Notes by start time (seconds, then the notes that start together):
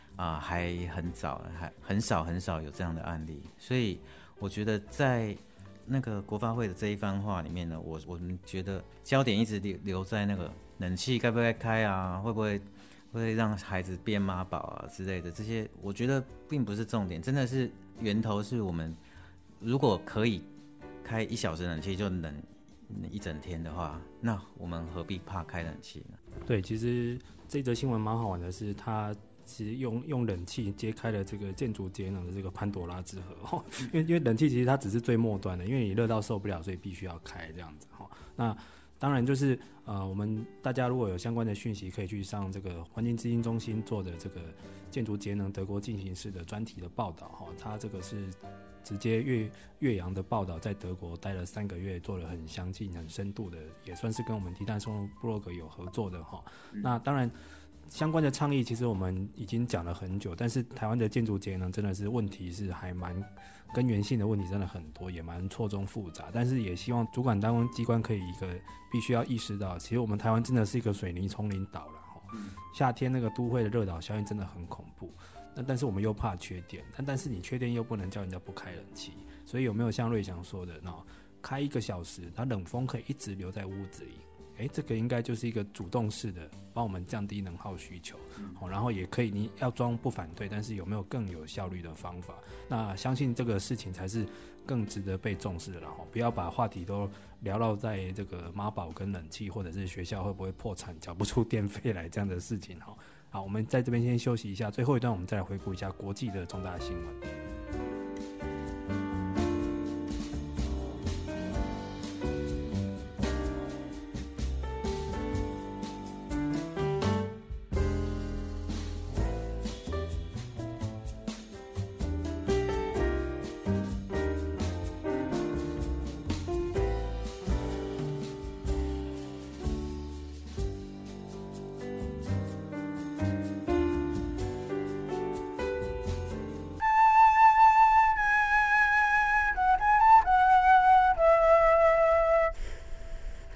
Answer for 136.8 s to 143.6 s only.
136.80 A5
138.16 G#5
139.54 F#5
139.79 G#5
139.99 A5
140.24 F#5
141.16 E5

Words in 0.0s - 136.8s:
啊，还很早，还很少很少有这样的案例，所以我觉得在那个国发会的这一番话里面呢，我我们觉得焦点一直留留在那个冷气该不该开啊，会不会会让孩子变妈宝啊之类的这些，我觉得并不是重点，真的是源头是我们如果可以开一小时冷气就冷一整天的话，那我们何必怕开冷气呢？对，其实这则新闻蛮好玩的是它。其实用用冷气揭开了这个建筑节能的这个潘多拉之盒， 因为因为冷气其实它只是最末端的，因为你热到受不了，所以必须要开这样子哈。那当然就是呃，我们大家如果有相关的讯息，可以去上这个环境资金中心做的这个建筑节能德国进行式的专题的报道哈。它这个是直接越岳阳的报道，在德国待了三个月，做了很详尽、很深度的，也算是跟我们低碳生活部落格有合作的哈。那当然。相关的倡议其实我们已经讲了很久，但是台湾的建筑节能真的是问题是还蛮根源性的问题，真的很多，也蛮错综复杂。但是也希望主管单位机关可以一个必须要意识到，其实我们台湾真的是一个水泥丛林岛了。夏天那个都会的热岛效应真的很恐怖。那但是我们又怕缺电，但但是你缺电又不能叫人家不开冷气，所以有没有像瑞祥说的，那开一个小时，它冷风可以一直留在屋子里。诶，这个应该就是一个主动式的，帮我们降低能耗需求，好，然后也可以，你要装不反对，但是有没有更有效率的方法？那相信这个事情才是更值得被重视的，然后不要把话题都聊到在这个妈宝跟冷气，或者是学校会不会破产，缴不出电费来这样的事情，哈，好，我们在这边先休息一下，最后一段我们再来回顾一下国际的重大新闻。